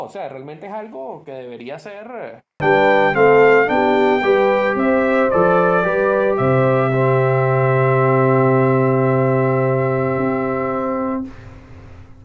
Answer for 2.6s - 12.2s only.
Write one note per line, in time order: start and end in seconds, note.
2.60 3.16 G3
2.60 3.13 D4
2.60 3.12 B4
2.60 3.14 G5
3.12 3.69 A3
3.12 3.66 C4
3.12 3.67 A4
3.12 3.68 F5
3.66 4.22 B3
3.66 4.20 D4
3.66 4.77 G5
3.72 4.22 G4
4.22 4.75 G3
4.22 5.31 G4
4.22 4.76 B4
4.75 5.29 C4
4.75 5.84 C5
4.75 5.30 E5
5.30 5.85 F3
5.30 5.83 A4
5.30 6.36 D5
5.83 6.39 G3
5.83 6.91 G4
5.83 6.38 B4
6.36 10.17 C3
6.36 6.89 C5
6.36 11.23 E5
6.89 11.24 C4
6.89 11.21 G4
10.17 11.25 C4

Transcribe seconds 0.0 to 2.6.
O sea, realmente es algo que debería ser,